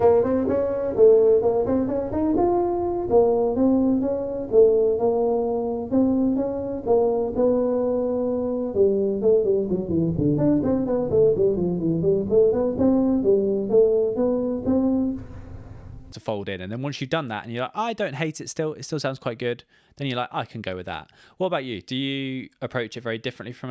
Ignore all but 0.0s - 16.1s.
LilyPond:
\new Staff \with { instrumentName = "tuba" } { \time 4/4 \tempo 4 = 127 ais8 c'8 cis'4 a4 ais8 c'8 | cis'8 dis'8 f'4. ais4 c'8~ | c'8 cis'4 a4 ais4.~ | ais8 c'4 cis'4 ais4 b8~ |
b2~ b8 g4 a8 | g8 fis8 e8 d8 d'8 c'8 b8 a8 | g8 f8 e8 g8 a8 b8 c'4 | g4 a4 b4 c'4 | }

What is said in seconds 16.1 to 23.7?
to fold in. And then once you've done that and you're like, I don't hate it still, it still sounds quite good. Then you're like, I can go with that. What about you? Do you approach it very differently from